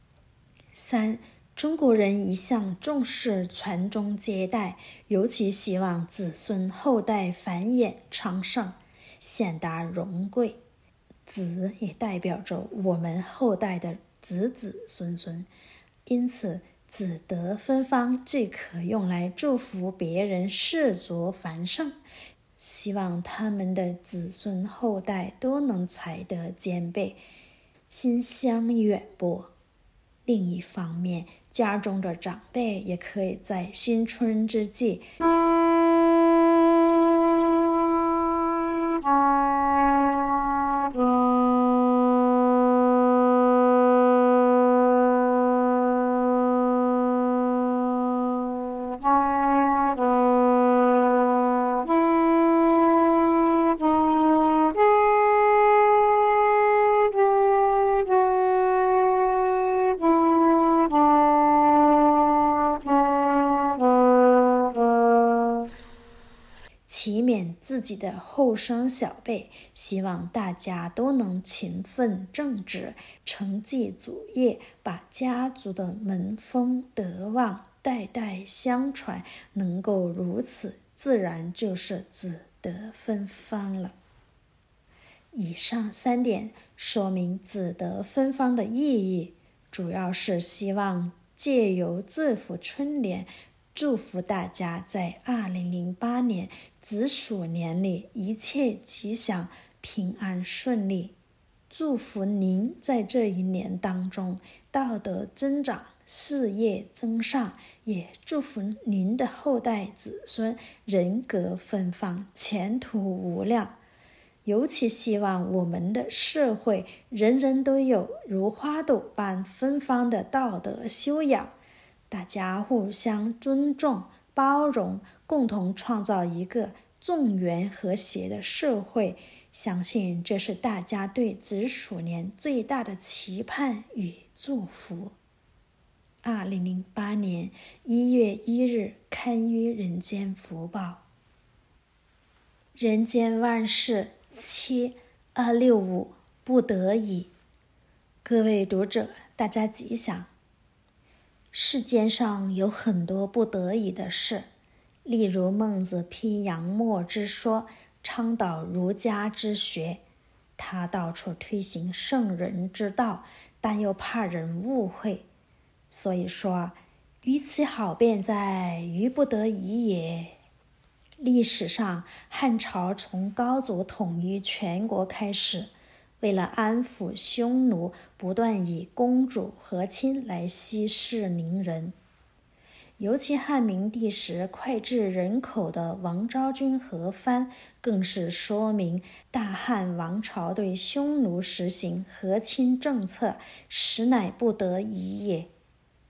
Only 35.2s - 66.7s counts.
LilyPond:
\new Staff \with { instrumentName = "saxophone" } { \time 4/4 \tempo 4 = 63 e'1 | cis'2 b2~ | b1~ | b2~ b8 cis'4 b8~ |
b4. e'2 dis'8~ | dis'8 gis'2~ gis'8 g'4 | fis'2 e'4 d'4~ | d'4 cis'4 b4 ais4 | }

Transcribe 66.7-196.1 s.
祈勉自己的后生小辈，希望大家都能勤奋正直，承继祖业，把家族的门风德望代代相传，能够如此，自然就是子德芬芳了。以上三点说明子德芬芳的意义，主要是希望借由这幅春联，祝福大家在二零零八年子鼠年里一切吉祥、平安顺利。祝福您在这一年当中道德增长、事业增上，也祝福您的后代子孙人格芬芳、前途无量。尤其希望我们的社会人人都有如花朵般芬芳的道德修养。大家互相尊重、包容，共同创造一个众缘和谐的社会。相信这是大家对子鼠年最大的期盼与祝福。二零零八年一月一日堪于《人间福报》。人间万事七二六五不得已。各位读者，大家吉祥。世间上有很多不得已的事，例如孟子批杨墨之说，倡导儒家之学，他到处推行圣人之道，但又怕人误会，所以说于其好辩在于不得已也。历史上，汉朝从高祖统一全国开始。为了安抚匈奴，不断以公主和亲来息事宁人。尤其汉明帝时脍炙人口的王昭君和番，更是说明大汉王朝对匈奴实行和亲政策，实乃不得已也。